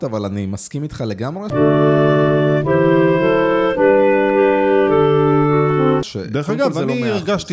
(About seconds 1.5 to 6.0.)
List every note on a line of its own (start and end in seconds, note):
1.50 2.64 D3
1.50 2.61 A3
1.50 2.64 F#4
1.50 2.63 D5
2.61 3.18 E3
2.61 3.73 E4
2.61 3.19 G4
2.61 3.78 C5
3.18 3.75 F#3
3.18 3.74 A4
3.73 4.88 G3
3.73 5.71 D4
3.73 4.31 B4
3.73 4.89 B4
4.34 5.47 G4
4.88 6.01 D3
4.88 6.02 A4
5.48 6.03 F#4
5.75 6.03 C4